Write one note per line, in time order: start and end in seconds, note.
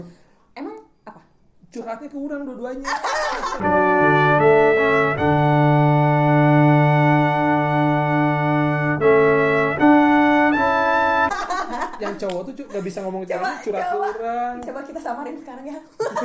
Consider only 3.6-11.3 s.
3.60 4.00 F#3
3.60 4.75 D4
3.60 4.37 F#4
3.60 4.39 D5
4.00 4.38 D3
4.37 5.15 A3
4.37 11.29 A4
4.37 5.16 E5
4.77 5.15 C#4
5.16 8.98 D3
5.16 9.00 D4
5.16 9.00 F#5
8.98 9.75 A3
8.98 9.77 C#4
8.98 9.77 E5
9.78 10.55 D4
9.78 10.56 D4
9.78 10.52 F#5
10.52 11.29 C#4
10.52 11.29 E4
10.52 11.29 A5